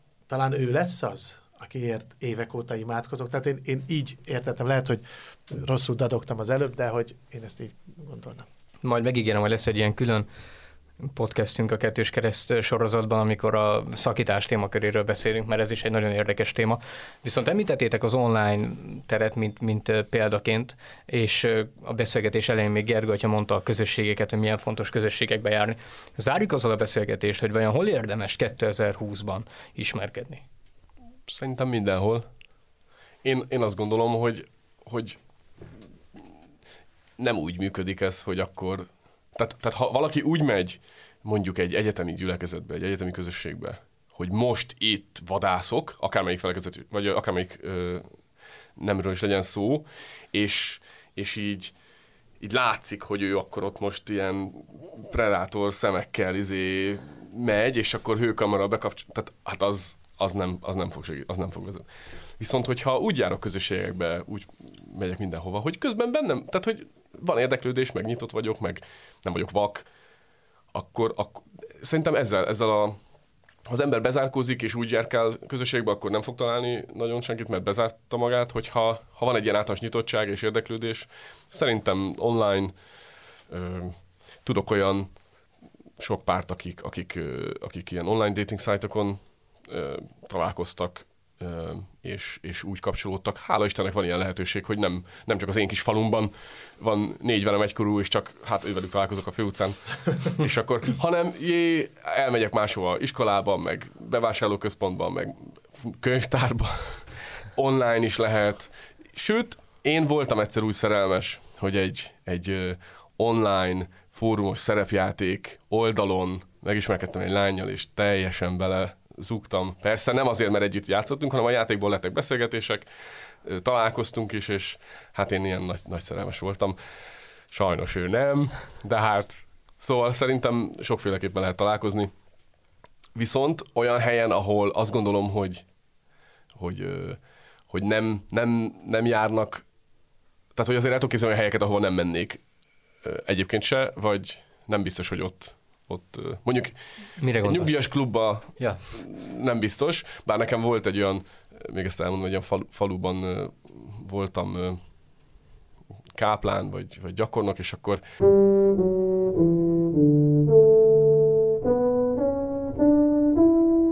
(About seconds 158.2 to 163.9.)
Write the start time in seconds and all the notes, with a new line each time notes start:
158.20 G3
158.76 F#3
159.36 E3
159.93 D3
160.47 A3
161.64 B3
162.16 C#4
162.78 D4
163.36 E4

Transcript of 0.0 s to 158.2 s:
talán ő lesz az, akiért évek óta imádkozok. Tehát én, én így értettem, lehet, hogy rosszul dadogtam az előbb, de hogy én ezt így gondolnám. Majd megígérem, hogy lesz egy ilyen külön podcastünk a kettős kereszt sorozatban, amikor a szakítás témaköréről beszélünk, mert ez is egy nagyon érdekes téma. Viszont említettétek az online teret, mint, mint példaként, és a beszélgetés elején még Gergő, hogyha mondta a közösségeket, hogy milyen fontos közösségekbe járni. Zárjuk azzal a beszélgetést, hogy vajon hol érdemes 2020-ban ismerkedni? Szerintem mindenhol. Én, én azt gondolom, hogy, hogy nem úgy működik ez, hogy akkor... Tehát, tehát ha valaki úgy megy mondjuk egy egyetemi gyülekezetbe, egy egyetemi közösségbe, hogy most itt vadászok, akármelyik felekezet, vagy akármelyik ö, nemről is legyen szó, és, és így, így látszik, hogy ő akkor ott most ilyen predátor szemekkel izé megy, és akkor hőkamera bekapcsol, tehát hát az, az nem, az nem fog segít, az nem fog vezetni. Viszont, hogyha úgy járok közösségekbe, úgy megyek mindenhova, hogy közben bennem, tehát, hogy van érdeklődés, meg nyitott vagyok, meg nem vagyok vak, akkor, akkor szerintem ezzel, ezzel a ha az ember bezárkózik és úgy járkál közösségbe, akkor nem fog találni nagyon senkit, mert bezárta magát, hogyha ha van egy ilyen általános nyitottság és érdeklődés, szerintem online ö, tudok olyan sok párt, akik, akik, ö, akik ilyen online dating szájtokon találkoztak, és, és úgy kapcsolódtak. Hála Istennek van ilyen lehetőség, hogy nem, nem csak az én kis falumban van négy velem egykorú, és csak hát ővelük találkozok a főutcán, és akkor, hanem jé, elmegyek máshova, iskolában, meg bevásárlóközpontban, meg könyvtárban, online is lehet. Sőt, én voltam egyszer úgy szerelmes, hogy egy, egy online fórumos szerepjáték oldalon megismerkedtem egy lányjal, és teljesen bele zúgtam. Persze nem azért, mert együtt játszottunk, hanem a játékból lettek beszélgetések, találkoztunk is, és hát én ilyen nagy, nagy szerelmes voltam. Sajnos ő nem, de hát szóval szerintem sokféleképpen lehet találkozni. Viszont olyan helyen, ahol azt gondolom, hogy, hogy, hogy nem, nem, nem járnak, tehát hogy azért el tudok képzelni olyan helyeket, ahol nem mennék egyébként se, vagy nem biztos, hogy ott, ott mondjuk Mire gondolsz? nyugdíjas klubba Ja. nem biztos, bár nekem volt egy olyan, még ezt elmondom, egy olyan falu, faluban voltam káplán, vagy, vagy gyakornok, és akkor